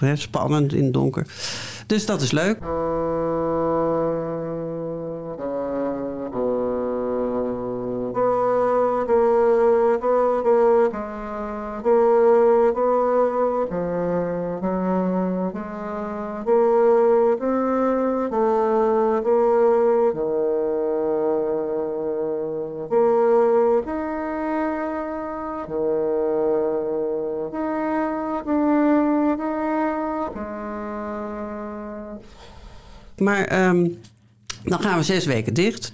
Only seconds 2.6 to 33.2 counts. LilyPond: \new Staff \with { instrumentName = "bassoon" } { \time 4/4 \tempo 4 = 65 e2. cis4 | b,2 b4 ais4 | b8 ais8 gis4 ais4 b4 | f4 fis4 gis4 ais4 |
c'4 a4 ais4 dis4~ | dis2 ais4 dis'4~ | dis'4 dis2 dis'4 | d'4 dis'4 gis2 | }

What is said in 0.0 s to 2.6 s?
Hè? Spannend in het donker. Dus dat is leuk.